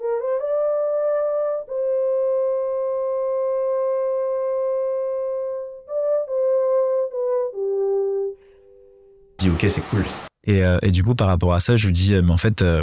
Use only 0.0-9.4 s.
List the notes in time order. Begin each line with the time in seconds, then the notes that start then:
0.00 A#4
0.20 C5
0.39 D5
1.67 C5
5.87 D5
6.27 C5
7.11 B4
7.52 G4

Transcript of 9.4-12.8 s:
dit, ok, c'est cool. Et, euh, et du coup, par rapport à ça, je lui dis, euh, mais en fait,